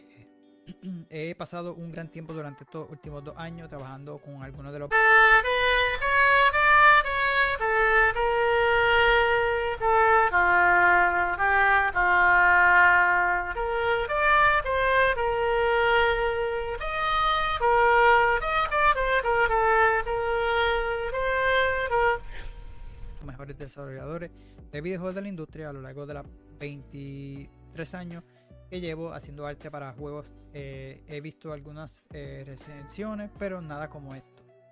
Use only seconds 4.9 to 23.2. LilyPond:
\new Staff \with { instrumentName = "oboe" } { \time 4/4 \tempo 4 = 111 a'4 b'4 cis''4 d''4 | cis''4 a'4 ais'2~ | ais'4 a'4 f'2 | g'4 f'2. |
ais'4 d''4 c''4 ais'4~ | ais'2 dis''4. ais'8~ | ais'4 dis''8 d''8 c''8 ais'8 a'4 | ais'2 c''4. ais'8 | }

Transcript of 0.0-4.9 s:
He pasado un gran tiempo durante estos últimos dos años trabajando con algunos de los